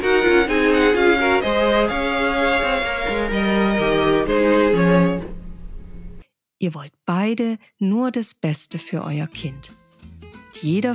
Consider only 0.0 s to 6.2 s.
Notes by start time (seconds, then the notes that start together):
0.00 D#4 F#4 A#4 F#5
0.22 C#4 F4
0.46 C4 D#4 G#4 G#5
0.73 F#5
0.93 C#4 F4 F5
1.19 F#4 A#4
1.41 G#3 G#4 C5 D#5
1.88 C#4 C#5 F5
2.62 C4
2.82 A#3 A#4
3.08 G#3
3.31 G3 A#4 D#5
3.78 D#3 G4
4.25 G#3 D#4 G#4 C5
4.71 F3 C#4 C#5